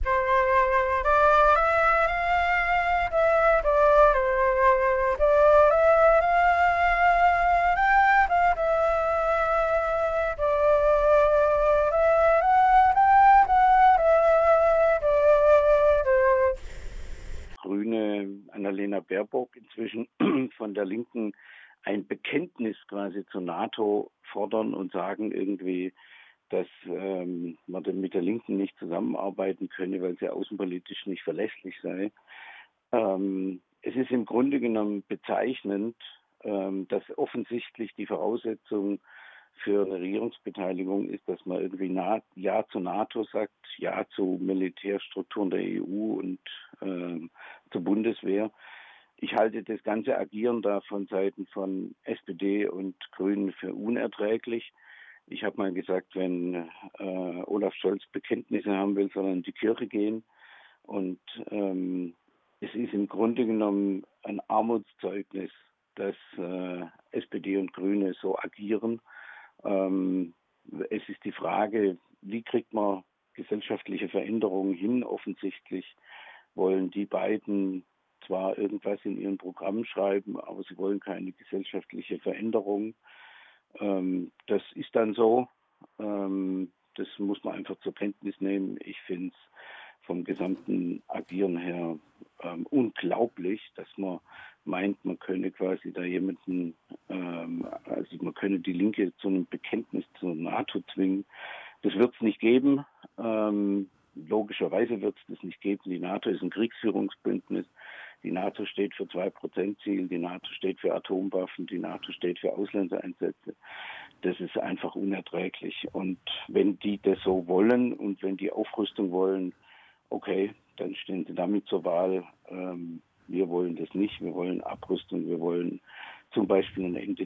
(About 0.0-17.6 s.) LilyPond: \new Staff \with { instrumentName = "flute" } { \time 4/4 \tempo 4 = 116 c''2 d''4 e''4 | f''2 e''4 d''4 | c''2 d''4 e''4 | f''2. g''4 |
f''8 e''2.~ e''8 | d''2. e''4 | fis''4 g''4 fis''4 e''4~ | e''4 d''2 c''4 | }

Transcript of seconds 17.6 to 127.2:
Grüne, Annalena Baerbock inzwischen von der Linken ein Bekenntnis quasi zur NATO fordern und sagen irgendwie, dass ähm, man mit der Linken nicht zusammenarbeiten könne, weil sie außenpolitisch nicht verlässlich sei. Ähm, es ist im Grunde genommen bezeichnend, ähm, dass offensichtlich die Voraussetzung für eine Regierungsbeteiligung ist, dass man irgendwie na, Ja zur NATO sagt, Ja zu Militärstrukturen der EU und äh, zur Bundeswehr. Ich halte das ganze Agieren da von Seiten von SPD und Grünen für unerträglich. Ich habe mal gesagt, wenn äh, Olaf Scholz Bekenntnisse haben will, soll er in die Kirche gehen. Und ähm, es ist im Grunde genommen ein Armutszeugnis, dass äh, SPD und Grüne so agieren Ähm, es ist die Frage, wie kriegt man gesellschaftliche Veränderungen hin? Offensichtlich wollen die beiden zwar irgendwas in ihren Programmen schreiben, aber sie wollen keine gesellschaftliche Veränderung. Ähm, das ist dann so. Ähm, das muss man einfach zur Kenntnis nehmen. Ich finde es vom gesamten Agieren her ähm, unglaublich, dass man meint, man könne quasi da jemanden, ähm, also man könne die Linke zu einem Bekenntnis zur NATO zwingen. Das wird es nicht geben. Ähm, logischerweise wird es das nicht geben. Die NATO ist ein Kriegsführungsbündnis. Die NATO steht für zwei Prozent Ziel. Die NATO steht für Atomwaffen. Die NATO steht für Auslandseinsätze. Das ist einfach unerträglich. Und wenn die das so wollen und wenn die Aufrüstung wollen, okay, dann stehen sie damit zur Wahl. Ähm, wir wollen das nicht. Wir wollen Abrüstung. Wir wollen zum Beispiel ein Ende